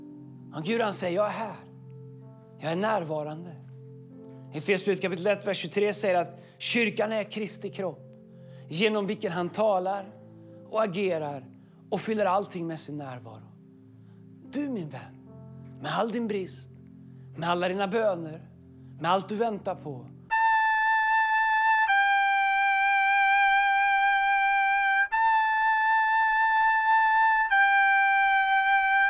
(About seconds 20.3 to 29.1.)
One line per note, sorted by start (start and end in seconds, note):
20.30 21.87 A5
21.87 25.07 G5
25.11 27.50 A5
27.50 29.10 G5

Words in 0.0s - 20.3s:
Och Gud han säger, jag är här. Jag är närvarande. I Efesierbrevet kapitel 1, vers 23 säger att kyrkan är Kristi kropp genom vilken han talar och agerar och fyller allting med sin närvaro. Du min vän, med all din brist, med alla dina böner, med allt du väntar på.